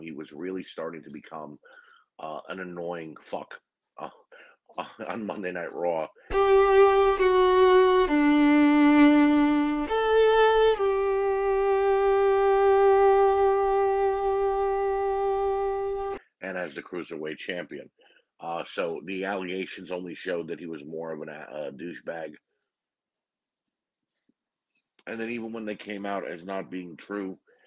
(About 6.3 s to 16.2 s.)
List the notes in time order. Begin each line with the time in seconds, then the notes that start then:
6.32 G4
7.19 F#4
8.07 D4
9.88 A4
10.77 G4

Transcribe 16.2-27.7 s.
and as the cruiserweight champion. Uh, so the allegations only showed that he was more of an, a uh, douchebag. And then even when they came out as not being true,